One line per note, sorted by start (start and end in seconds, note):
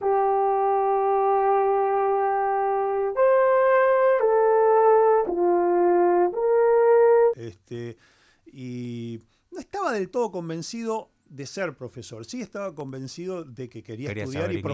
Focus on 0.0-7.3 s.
0.01 3.15 G4
3.15 4.20 C5
4.20 5.25 A4
5.27 6.32 F4
6.32 7.33 A#4